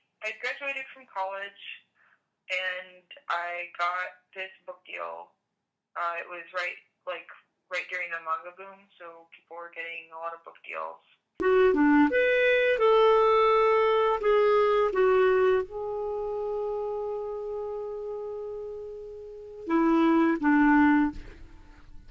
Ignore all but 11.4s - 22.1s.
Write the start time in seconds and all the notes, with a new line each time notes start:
11.40 F#4
11.74 D4
12.10 B4
12.78 A4
14.20 G#4
14.92 F#4
15.63 G#4
19.67 E4
20.40 D4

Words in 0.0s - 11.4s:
I graduated from college, and I got this book deal. Uh, it was right like right during the manga boom, so people were getting a lot of book deals,